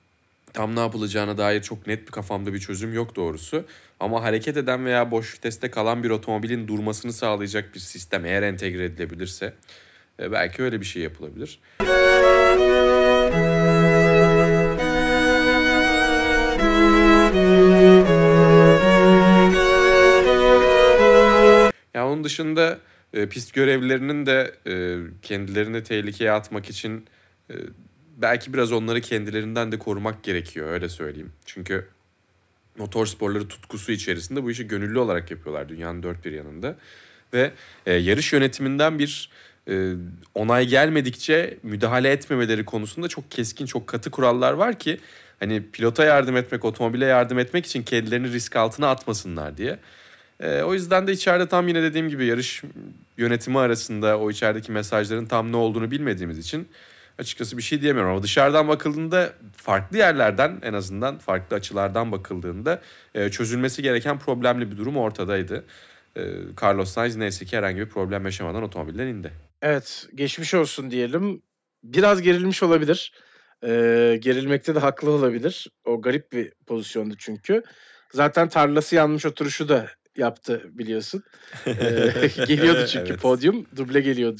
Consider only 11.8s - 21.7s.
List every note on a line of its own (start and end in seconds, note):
11.80 12.57 A#3
11.80 13.26 F#4
11.80 12.57 C#5
11.80 12.21 F#5
12.21 12.57 E5
12.57 13.30 B3
12.57 18.79 B4
12.57 13.30 D#5
13.30 14.77 E3
13.30 14.76 G#4
13.30 14.78 E5
14.76 15.85 B3
14.76 16.59 D#4
14.76 16.58 F#5
15.85 16.58 A#3
16.58 17.32 G#3
16.58 17.31 E4
16.58 17.31 E5
17.31 18.05 F#3
17.31 18.04 F#4
17.31 18.05 D#5
18.04 18.79 E3
18.04 18.77 G#4
18.04 19.49 C#5
18.79 19.51 F#3
18.79 20.96 F#4
18.79 19.52 A#4
19.49 20.24 A#3
19.49 20.24 C#5
19.49 20.22 F#5
20.24 20.60 B3
20.24 21.71 B4
20.24 20.98 D#5
20.63 20.97 A#3
20.96 21.70 G#3
20.96 21.69 G#4
20.96 21.71 E5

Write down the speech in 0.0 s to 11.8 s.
tam ne yapılacağına dair çok net bir kafamda bir çözüm yok doğrusu. Ama hareket eden veya boş viteste kalan bir otomobilin durmasını sağlayacak bir sistem eğer entegre edilebilirse e, belki öyle bir şey yapılabilir.